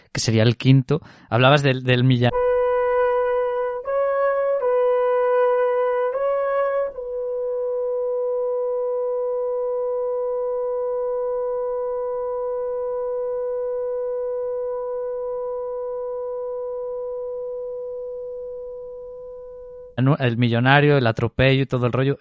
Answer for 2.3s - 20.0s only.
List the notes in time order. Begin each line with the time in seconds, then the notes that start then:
2.31 B4
3.84 C#5
4.60 B4
6.13 C#5
6.94 B4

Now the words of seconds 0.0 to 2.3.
que sería el quinto. Hablabas del, del